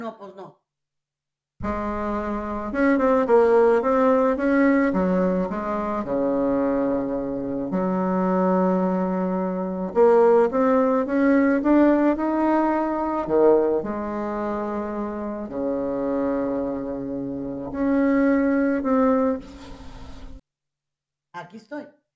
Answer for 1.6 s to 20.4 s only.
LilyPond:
\new Staff \with { instrumentName = "bassoon" } { \time 4/4 \tempo 4 = 108 gis2 cis'8 c'8 ais4 | c'4 cis'4 fis4 gis4 | cis2. fis4~ | fis2. ais4 |
c'4 cis'4 d'4 dis'4~ | dis'4 dis4 gis2~ | gis4 cis2.~ | cis4 cis'2 c'4 | }